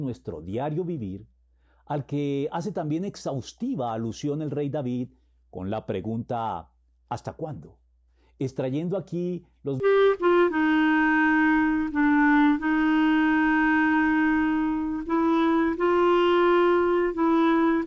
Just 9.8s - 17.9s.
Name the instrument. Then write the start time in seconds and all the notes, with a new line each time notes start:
clarinet
9.80 G4
10.19 F4
10.49 D#4
11.91 D4
12.58 D#4
15.06 E4
15.77 F4
17.14 E4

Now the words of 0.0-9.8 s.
nuestro diario vivir, al que hace también exhaustiva alusión el rey David con la pregunta ¿hasta cuándo? extrayendo aquí los